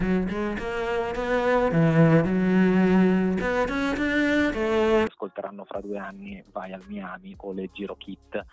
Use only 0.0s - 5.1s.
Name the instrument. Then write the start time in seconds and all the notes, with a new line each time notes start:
cello
0.00 F#3
0.28 G#3
0.58 A#3
1.15 B3
1.71 E3
2.24 F#3
3.40 B3
3.68 C#4
3.96 D4
4.53 A3